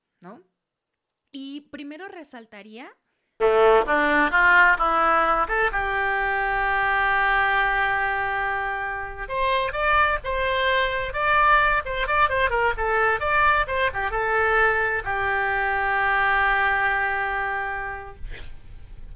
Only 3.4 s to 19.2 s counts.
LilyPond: \new Staff \with { instrumentName = "oboe" } { \time 4/4 \tempo 4 = 130 a4 d'4 f'4 e'4~ | e'8 a'8 g'2.~ | g'1~ | g'8. c''4 d''4 c''4~ c''16~ |
c''8. d''4. c''8 d''8 c''8 ais'16~ | ais'16 a'4 d''4 c''8 g'8 a'8.~ | a'4~ a'16 g'2~ g'8.~ | g'1 | }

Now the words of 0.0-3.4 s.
¿no? Y primero resaltaría